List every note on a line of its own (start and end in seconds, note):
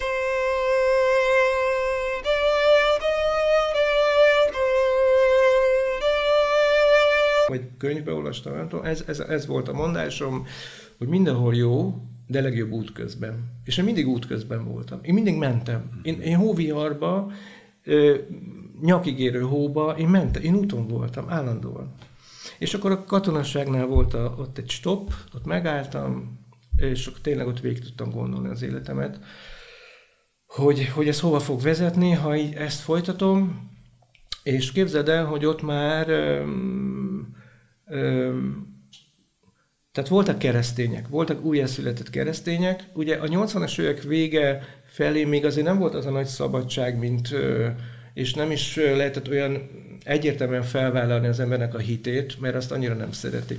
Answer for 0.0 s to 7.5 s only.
0.00 2.22 C5
2.24 2.99 D5
3.00 3.73 D#5
3.73 4.48 D5
4.53 6.00 C5
6.00 7.49 D5